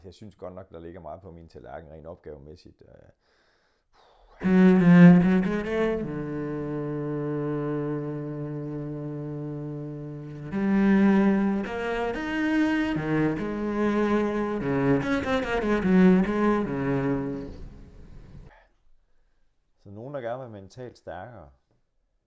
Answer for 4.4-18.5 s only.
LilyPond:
\new Staff \with { instrumentName = "cello" } { \time 4/4 \tempo 4 = 147 fis4 f4 fis8 gis8 a4 | d1~ | d1~ | d2. g4~ |
g4.~ g16 ais4~ ais16 dis'4~ | dis'4 dis4 gis2~ | gis4 cis4 cis'8 c'8 ais8 gis8 | fis4 gis4 cis2 | }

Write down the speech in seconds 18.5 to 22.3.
så nogen, der gerne vil være mentalt stærkere,